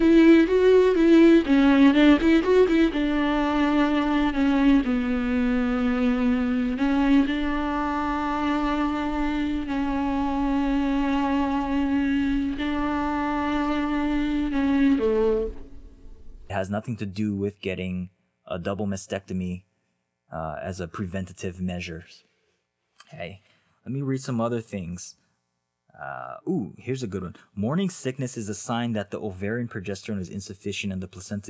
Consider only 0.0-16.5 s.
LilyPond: \new Staff \with { instrumentName = "viola" } { \time 4/4 \tempo 4 = 124 e'4 fis'4 e'4 cis'4 | d'8 e'8 fis'8 e'8 d'2~ | d'4 cis'4 b2~ | b2 cis'4 d'4~ |
d'1 | cis'1~ | cis'2 d'2~ | d'2 cis'4 a4 | }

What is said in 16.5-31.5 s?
has nothing to do with getting a double mastectomy uh, as a preventative measure. Okay, let me read some other things. Uh, ooh, here's a good one. Morning sickness is a sign that the ovarian progesterone is insufficient and the placenta